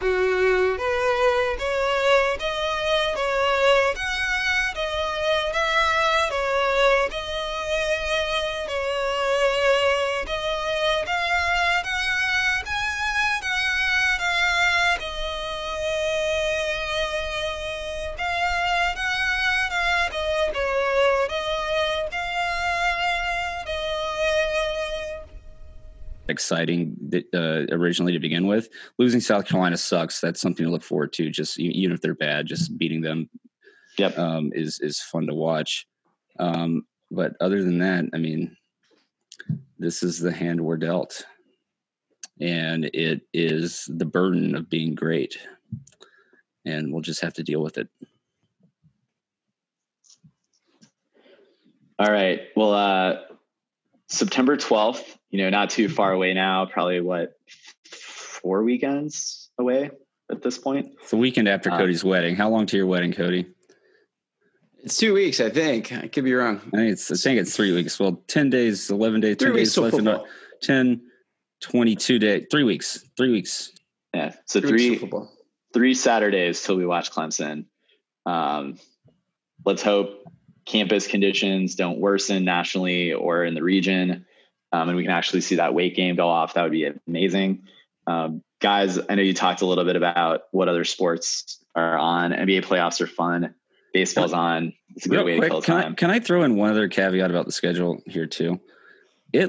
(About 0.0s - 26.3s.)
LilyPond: \new Staff \with { instrumentName = "violin" } { \time 4/4 \tempo 4 = 76 fis'4 b'4 cis''4 dis''4 | cis''4 fis''4 dis''4 e''4 | cis''4 dis''2 cis''4~ | cis''4 dis''4 f''4 fis''4 |
gis''4 fis''4 f''4 dis''4~ | dis''2. f''4 | fis''4 f''8 dis''8 cis''4 dis''4 | f''2 dis''2 | }